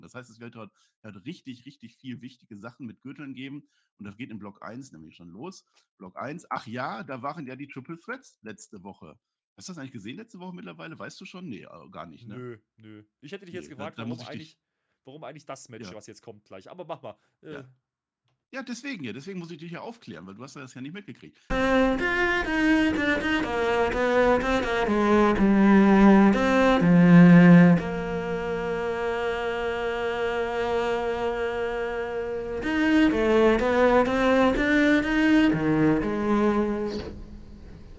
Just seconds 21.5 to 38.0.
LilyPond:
\new Staff \with { instrumentName = "cello" } { \time 4/4 \tempo 4 = 124 c'4 f'4 dis'4 d'8 dis'8 | ais4 b4 c'8 ais8 gis4 | g2 c'4 f4~ | f4 ais2.~ |
ais1~ | ais2. dis'4 | a4 b4 c'4 d'4 | dis'4 dis4 gis2 | }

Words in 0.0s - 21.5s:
Das heißt, es wird dort halt richtig, richtig viel wichtige Sachen mit Gürteln geben. Und das geht in Block 1 nämlich schon los. Block 1, ach ja, da waren ja die Triple Threats letzte Woche. Hast du das eigentlich gesehen letzte Woche mittlerweile? Weißt du schon? Nee, äh, gar nicht, ne? Nö, nö. Ich hätte dich jetzt nee, gefragt, da, da warum, eigentlich, warum eigentlich das Match, ja. was jetzt kommt gleich. Aber mach mal. Äh, ja. Ja, deswegen ja. Deswegen muss ich dich ja aufklären, weil du hast das ja nicht mitgekriegt.